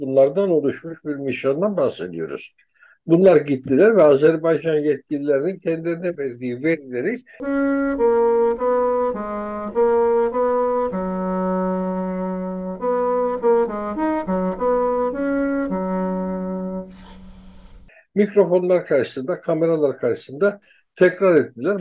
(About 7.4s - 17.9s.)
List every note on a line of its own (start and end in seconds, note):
7.40 7.97 C#4
7.97 8.55 A#3
8.57 9.13 B3
9.13 9.71 G#3
9.73 10.31 A#3
10.31 10.89 B3
10.91 12.79 F#3
12.79 13.37 B3
13.41 13.66 A#3
13.66 13.95 G#3
13.95 14.24 D#4
14.26 14.55 F#3
14.57 15.12 B3
15.12 15.69 C#4
15.69 16.85 F#3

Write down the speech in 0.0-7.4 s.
Bunlardan oluşmuş bir misyondan bahsediyoruz. Bunlar gittiler ve Azerbaycan yetkililerinin kendilerine verdiği verileri